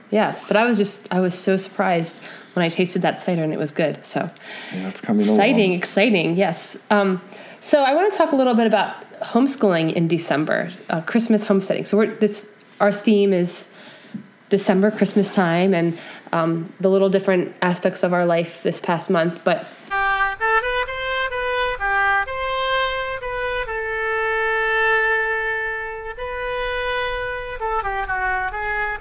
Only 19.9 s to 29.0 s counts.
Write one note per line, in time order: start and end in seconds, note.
19.90 20.35 G4
20.40 20.62 A4
20.62 20.85 B4
20.87 21.30 C5
21.30 21.77 B4
21.79 22.26 G4
22.26 23.20 C5
23.21 23.66 B4
23.66 26.14 A4
26.17 27.59 B4
27.60 27.83 A4
27.83 28.06 G4
28.06 28.51 F#4
28.51 28.98 G#4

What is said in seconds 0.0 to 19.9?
Yeah, but I was just I was so surprised when I tasted that cider and it was good. So Yeah, it's coming exciting, along. exciting. Yes. Um, so I want to talk a little bit about homeschooling in December, uh, Christmas homesteading. So we're this our theme is December, Christmas time, and um, the little different aspects of our life this past month. But